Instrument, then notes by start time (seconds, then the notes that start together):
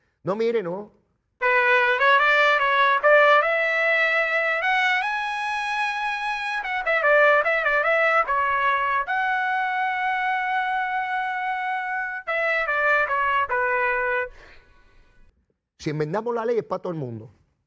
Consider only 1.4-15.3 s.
trumpet
1.41 B4
1.99 C#5
2.19 D5
2.59 C#5
3.02 D5
3.42 E5
4.62 F#5
5.02 G#5
6.63 F#5
6.85 E5
7.02 D5
7.44 E5
7.64 D5
7.83 E5
8.26 C#5
9.06 F#5
12.26 E5
12.66 D5
13.08 C#5
13.49 B4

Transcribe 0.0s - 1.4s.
No, mire, no.